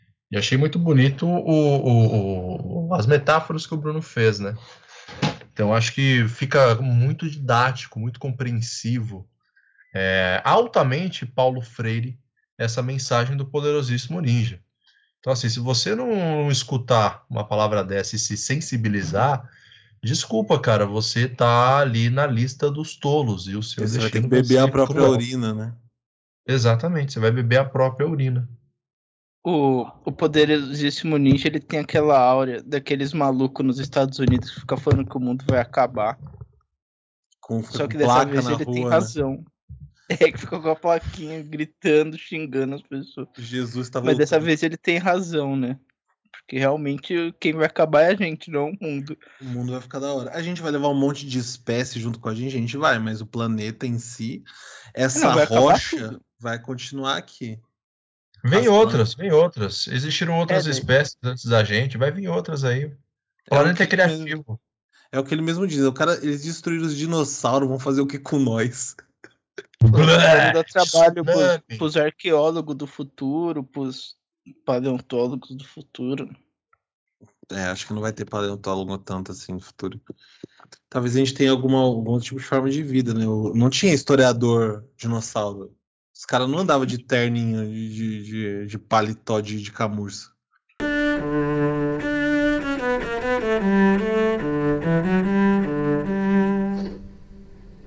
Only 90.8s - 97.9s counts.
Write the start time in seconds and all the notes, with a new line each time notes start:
90.80 D4
91.19 D3
92.01 D4
92.62 C#4
92.79 B3
93.03 A#3
93.21 B3
93.41 A3
93.61 G3
93.99 A3
94.41 D3
94.84 E3
95.04 F#3
95.23 G3
95.65 D3
96.04 G3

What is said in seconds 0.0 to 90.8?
E achei muito bonito o, o- o- as metáforas que o Bruno fez, né? Então acho que fica muito didático, muito compreensivo, é, altamente Paulo Freire essa mensagem do poderosíssimo ninja. Então, assim, se você não escutar uma palavra dessa e se sensibilizar, desculpa, cara, você tá ali na lista dos tolos e o seu Você vai ter que beber a própria cruel. urina, né? Exatamente, você vai beber a própria urina. O, o poderosíssimo ninja, ele tem aquela áurea daqueles malucos nos Estados Unidos que ficam falando que o mundo vai acabar. Com Só que dessa vez ele tem rua, né? razão. É que ficou com a plaquinha gritando, xingando as pessoas. Jesus tá Mas dessa vez ele tem razão, né? Porque realmente quem vai acabar é a gente, não o mundo. O mundo vai ficar da hora. A gente vai levar um monte de espécies junto com a gente, a gente vai, mas o planeta em si, essa Não, vai rocha vai continuar aqui. Vem As outras, vem outras. Existiram outras É, espécies antes da gente, vai vir outras aí. O É o planeta é que ele mesmo- criativo. É o que ele mesmo diz. O cara, eles destruíram os dinossauros, vão fazer o que com nós? Dar trabalho tsunami. pros arqueólogos do futuro, pros paleontólogos do futuro. É, acho que não vai ter paleontólogo tanto assim no futuro. Talvez a gente tenha alguma, algum tipo de forma de vida, né? O- Não tinha historiador dinossauro. Os caras não andavam de terninho, de, de, de, de paletó de, de camurça.